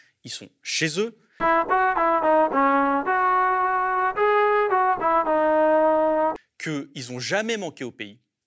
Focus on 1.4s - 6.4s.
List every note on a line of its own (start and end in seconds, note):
1.40 1.66 E4
1.69 1.96 F#4
1.96 2.22 E4
2.22 2.50 D#4
2.52 3.05 C#4
3.05 4.15 F#4
4.16 4.70 G#4
4.70 4.97 F#4
5.00 5.25 E4
5.25 6.35 D#4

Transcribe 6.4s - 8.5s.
qu'ils n'ont jamais manqué au pays,